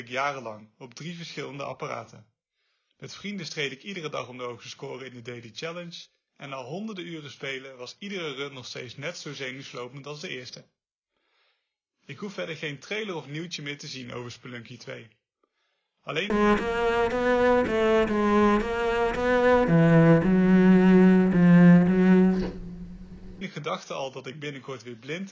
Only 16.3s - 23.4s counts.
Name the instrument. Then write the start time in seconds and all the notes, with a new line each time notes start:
cello
16.30 G#3
16.58 A#3
17.11 B3
17.67 A3
18.08 G#3
18.60 A#3
19.15 B3
19.67 E3
20.23 F#3
21.32 F3
21.87 F#3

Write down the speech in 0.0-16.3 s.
ik jarenlang op drie verschillende apparaten. Met vrienden streed ik iedere dag om de hoogste score in de Daily Challenge en na honderden uren spelen was iedere run nog steeds net zo zenuwslopend als de eerste. Ik hoef verder geen trailer of nieuwtje meer te zien over Spelunky 2. Alleen